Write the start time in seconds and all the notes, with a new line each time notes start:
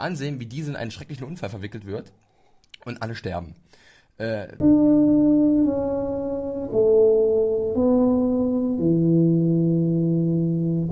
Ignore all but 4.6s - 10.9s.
4.60 D4
5.64 C#4
6.72 A3
7.74 B3
8.78 E3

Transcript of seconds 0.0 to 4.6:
ansehen, wie diese in einen schrecklichen Unfall verwickelt wird und alle sterben. Äh,